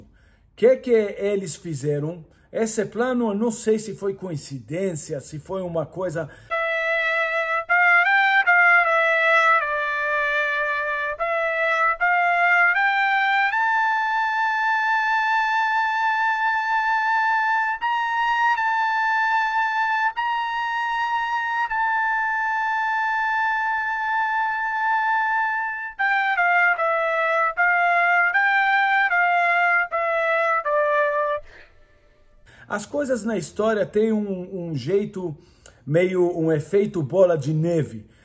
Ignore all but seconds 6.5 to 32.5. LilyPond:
\new Staff \with { instrumentName = "trumpet" } { \time 4/4 \tempo 4 = 77 e''4. f''8 g''8 f''8 e''4 | d''2 e''4 f''4 | g''4 a''2.~ | a''2~ a''8 ais''4 a''8~ |
a''4. ais''2 a''8~ | a''1~ | a''4 g''8 f''8 e''4 f''4 | g''4 f''4 e''4 d''4 | }